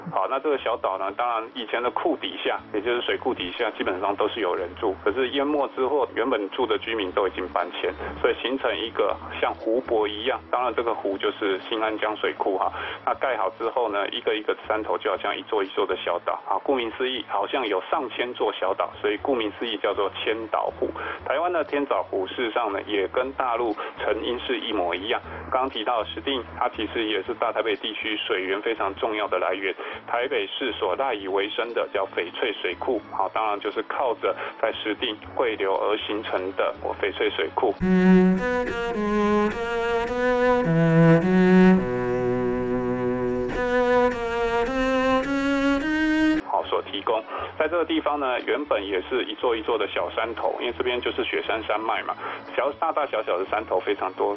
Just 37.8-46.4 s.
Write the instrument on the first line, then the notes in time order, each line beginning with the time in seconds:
cello
37.81 F#3
38.38 B3
38.68 A#3
38.94 G#3
39.52 A#3
40.08 B3
40.64 E3
41.22 F#3
41.77 B2
43.55 B3
44.11 A#3
44.66 C4
45.24 C#4
45.81 D#4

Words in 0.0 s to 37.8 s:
好，那这个小岛呢，当然以前的库底下，也就是水库底下，基本上都是有人住。可是淹没之后，原本住的居民都已经搬迁。所以形成一个像湖泊一样，当然这个湖就是新安江水库哈。那盖好之后呢，一个一个山头就好像一座一座的小岛啊。顾名思义，好像有上千座小岛，所以顾名思义叫做千岛湖。台湾的天藻湖事实上呢，也跟大陆成因是一模一样。刚刚提到石碇，它其实也是大台北地区水源非常重要的来源。台北市所赖以为生的叫翡翠水库，好，当然就是靠着在石碇汇流而形成的翡翠水库。